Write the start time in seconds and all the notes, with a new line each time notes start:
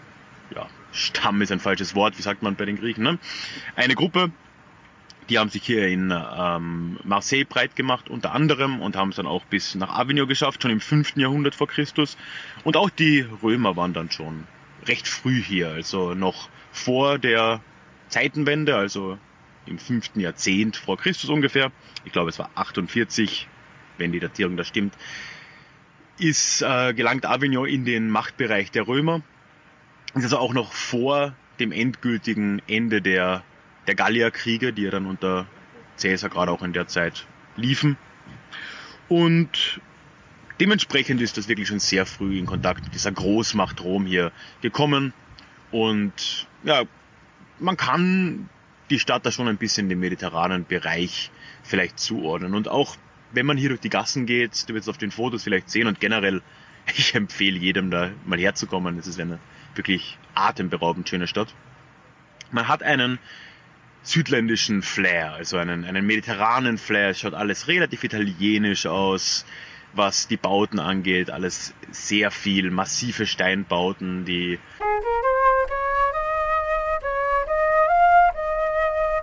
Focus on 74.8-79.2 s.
74.80 G#4
75.03 A#4
75.22 C5
75.69 C#5
76.12 D#5
77.02 C#5
77.46 D#5
77.87 F5
78.34 D#5